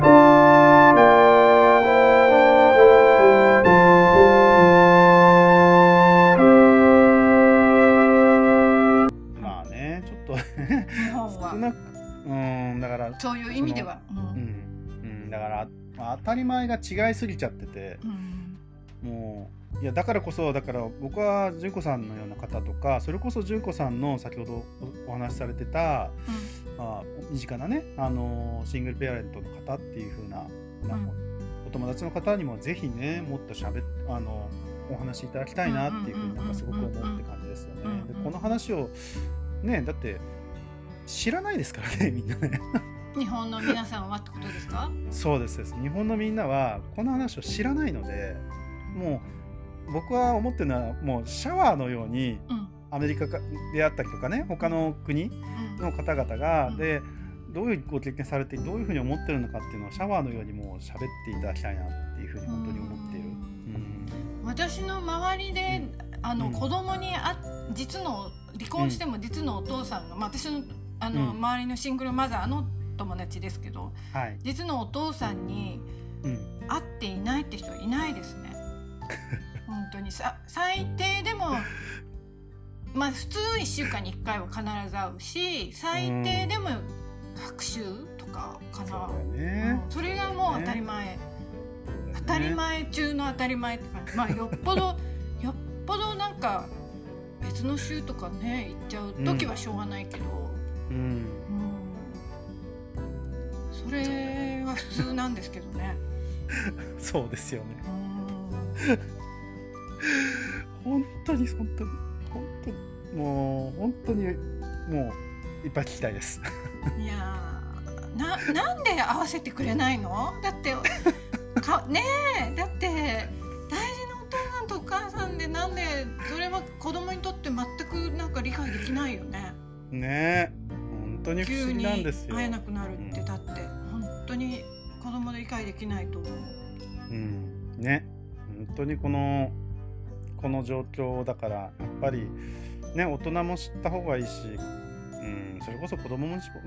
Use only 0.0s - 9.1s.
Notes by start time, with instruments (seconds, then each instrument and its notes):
0.00 tuba D4, trombone F4, horn D5, trumpet A5
0.93 tuba A#3, trumpet G5
1.83 trombone E4, horn C5
2.28 trombone D4
2.74 tuba A3, trombone E4
3.18 tuba G3
3.64 tuba F3, trombone F4, trumpet A5
4.13 tuba G3
4.56 tuba F3
6.36 tuba C4, trombone G4, trumpet E5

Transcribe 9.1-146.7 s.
まあねちょっと。日本は。うんだから。そういう意味では。うん、うん、だから、まあ、当たり前が違いすぎちゃってて、うん、もういやだからこそだから僕は純子さんのような方とかそれこそ純子さんの先ほどお話しされてた、うん、まあ、身近なねあのシングルペアレントの方っていうふうななんか、お友達の方にもぜひねもっとしゃべあのお話しいただきたいなっていうふうになんかすごく思うって感じですよね。でこの話をねだって知らないですからね みんなね。日本の皆さんはってことですか？そうです日本のみんなはこの話を知らないのでもう僕は思ってるのはもうシャワーのように、アメリカであったりとかね他の国の方々が、うん、でどういうご経験されてどういうふうに思ってるのかっていうのをシャワーのようにもう喋っていただきたいなっていうふうに本当に思って。私の周りで、あの、子供にあ実の離婚しても実のお父さんが、まあ、私のあの、周りのシングルマザーの友達ですけど、はい、実のお父さんに会っていないって人はいないですね。本当に。さ最低でも まあ普通1週間に1回は必ず会うし最低でも 学習とかかな、そね、それがもう当たり前、たり前中の当たり前って感じ、まあよっぽどよっぽどなんか別の州とかね行っちゃう時はしょうがないけど、うん、うん、それは普通なんですけどね。そうですよね。本当に本当に本当にもう本当にもういっぱい聞きたいです。いやななんで合わせてくれないの？だってかねえだって大事なお父さんとお母さんでなんでそれは子供にとって全くなんか理解できないよね。ねえ本当に不思議なんですよ。会えなくなるって、だって本当に子供で理解できないと思う。うんね本当にこのこの状況だからやっぱりね大人も知った方がいいしうん、それこそ子供も知